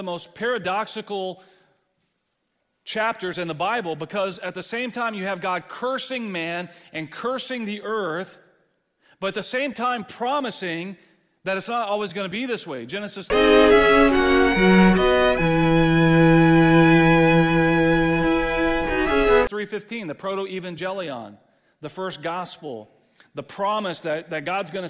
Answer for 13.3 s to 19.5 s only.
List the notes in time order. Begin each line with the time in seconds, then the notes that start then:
13.30 C4 D#4 G#4 D#5
13.70 C#4 E5
14.10 A#3 F#4 F#5
14.53 F#3 F#4 A#4
14.95 B3 B4 D#5
15.36 E3 E4 G#5
18.22 E4
18.87 D#4 F#4
19.04 C#4 G#4 E5
19.27 B3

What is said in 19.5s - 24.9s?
3:15, the proto-evangelion, the first gospel, the promise that, that God's going to